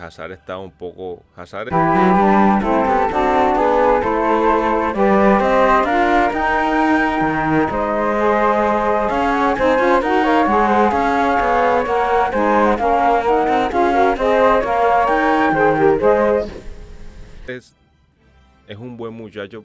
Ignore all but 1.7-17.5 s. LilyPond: <<
  \new Staff \with { instrumentName = "flute" } { \time 4/4 \tempo 4 = 130 b'2 a'2 | b'4 c''2 d''4 | dis''4 f''4 g''2~ | g''4 dis''2. |
f''8 fis''8 gis''4 fis''8 f''8 fis''4 | f''2 fis''4 gis''8. fis''16 | f''4 fis''4 f''4 dis''4 | f''4 g''2 dis''4 | }
  \new Staff \with { instrumentName = "flute" } { \time 4/4 g'2 e'8 g'8 fis'4 | gis'4 a'2 b'4 | c''4 ais'2.~ | ais'4 c''2. |
cis''4 c''4 ais'8 cis''4 c''8 | cis''2. c''4 | ais'2 gis'8 ais'8 c''4 | cis''2 c''8 ais'8 c''4 | }
  \new Staff \with { instrumentName = "saxophone" } { \time 4/4 e'4 d'4 c'4 d'4~ | d'4 e'2 g'4~ | g'4 f'4 dis'2~ | dis'2 gis'2~ |
gis'4 dis'8 f'8 fis'8 ais'8 gis'4~ | gis'2 ais'4 dis'4 | cis'4 dis'4 f'8 fis'8 gis'4 | ais'2 gis'8 g'8 gis'4 | }
  \new Staff \with { instrumentName = "cello" } { \time 4/4 e8 fis8 g4 a8 b8 c'4 | b4 a2 g4 | c'4 d'4 dis'2 | dis4 gis2. |
cis'4 c'8 cis'8 dis'4 gis4 | cis'4 b4 ais4 gis4 | ais4. c'8 cis'4 c'4 | ais4 dis'4 dis4 gis4 | }
>>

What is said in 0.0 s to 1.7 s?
Hazard estaba un poco... Hazard